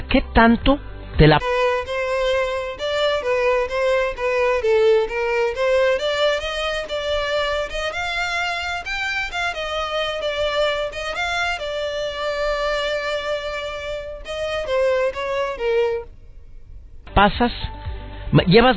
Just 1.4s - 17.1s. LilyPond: \new Staff \with { instrumentName = "violin" } { \time 4/4 \tempo 4 = 131 b'4 c''2 d''4 | b'4 c''4 b'4 a'4 | ais'4 c''4 d''4 dis''4 | d''4.~ d''16 dis''8 f''4.~ f''16~ |
f''16 g''4 f''8 dis''4. d''8.~ | d''8. dis''8 f''4 d''4.~ d''16~ | d''1 | dis''4 c''4 cis''4 ais'4 | }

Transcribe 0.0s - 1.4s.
¿qué tanto te la